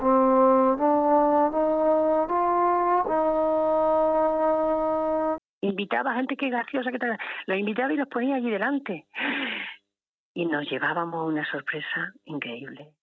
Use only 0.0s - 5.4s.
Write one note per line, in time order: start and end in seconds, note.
0.00 0.77 C4
0.77 1.51 D4
1.51 2.28 D#4
2.28 3.05 F4
3.07 5.38 D#4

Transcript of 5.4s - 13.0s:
Invitaba a gente que graciosa, que tal. Los invitaba y los ponía allí delante. Y nos llevábamos una sorpresa increíble.